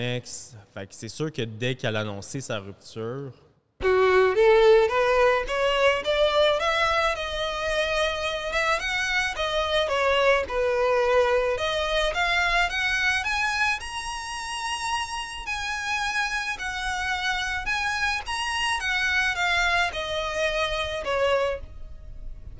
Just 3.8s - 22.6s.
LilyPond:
\new Staff \with { instrumentName = "violin" } { \time 4/4 \tempo 4 = 108 fis'4 a'4 b'4 cis''4 | d''4 e''4 dis''2~ | dis''8 e''8 fis''4 dis''4 cis''4 | b'2 dis''4 f''4 |
fis''4 gis''4 ais''2~ | ais''4 gis''2 fis''4~ | fis''4 gis''4 ais''4 fis''4 | f''4 dis''2 cis''4 | }